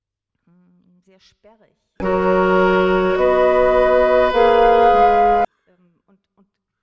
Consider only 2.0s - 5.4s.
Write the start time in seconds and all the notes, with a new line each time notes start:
2.00 F#3 F#4 A#4 C#5
3.15 B3 B4 D#5
4.32 A#3 G#4 F5
4.93 G#3